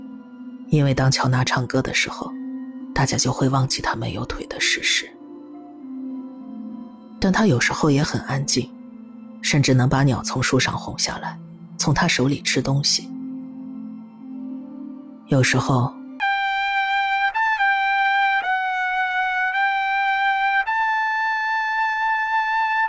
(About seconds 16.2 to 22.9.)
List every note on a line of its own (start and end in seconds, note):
16.20 17.31 G5
17.34 17.58 A5
17.58 18.42 G5
18.42 19.53 F#5
19.53 20.64 G5
20.66 22.88 A5